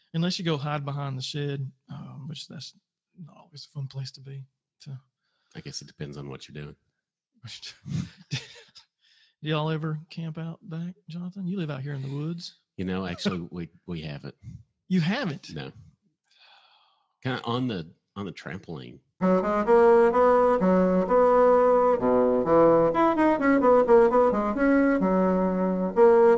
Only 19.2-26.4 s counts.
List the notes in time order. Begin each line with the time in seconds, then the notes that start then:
19.21 F#3
19.42 G#3
19.65 A#3
20.12 B3
20.60 F#3
21.07 B3
21.98 B2
22.44 E3
22.93 E4
23.16 D#4
23.39 C#4
23.60 B3
23.86 A#3
24.10 B3
24.31 G#3
24.54 C#4
25.00 F#3
25.95 A#3